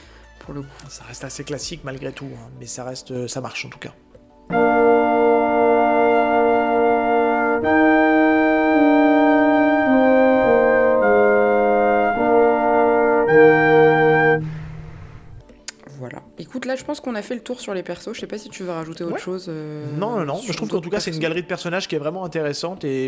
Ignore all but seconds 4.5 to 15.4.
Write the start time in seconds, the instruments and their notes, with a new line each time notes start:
4.50 tuba A#3, trombone D4, horn A#4, trumpet F5
7.61 trombone D#4, tuba D#4, trumpet G5
8.72 tuba D4
9.84 tuba C4, horn C5
10.44 tuba A#3
11.00 tuba G#3, trumpet F5
12.14 tuba A#3, trombone D4, horn A#4
13.26 tuba D#3, trombone A#3, trumpet G5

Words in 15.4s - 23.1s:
Voilà. Écoute, là, je pense qu'on a fait le tour sur les persos. Je sais pas si tu veux rajouter autre Ouais. chose. euh, Non, non, non. Je trouve qu'en tout cas, c'est une galerie de personnages qui est vraiment intéressante et